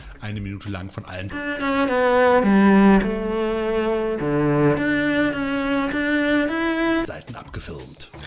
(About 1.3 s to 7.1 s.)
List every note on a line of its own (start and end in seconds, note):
1.31 1.60 D4
1.60 1.88 C#4
1.88 2.43 B3
2.43 3.00 G3
3.03 4.18 A3
4.20 4.77 D3
4.77 5.33 D4
5.33 5.90 C#4
5.92 6.48 D4
6.48 7.05 E4